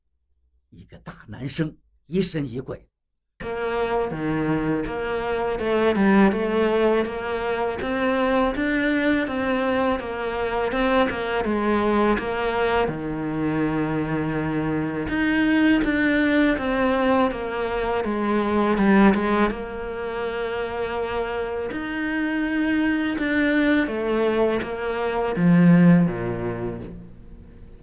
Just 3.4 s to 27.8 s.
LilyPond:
\new Staff \with { instrumentName = "cello" } { \time 4/4 \tempo 4 = 82 ais4 dis4 ais4 a8 g8 | a4 ais4 c'4 d'4 | c'4 ais4 c'8 ais8 gis4 | ais4 dis2. |
dis'4 d'4 c'4 ais4 | gis4 g8 gis8 ais2~ | ais4 dis'2 d'4 | a4 ais4 f4 ais,4 | }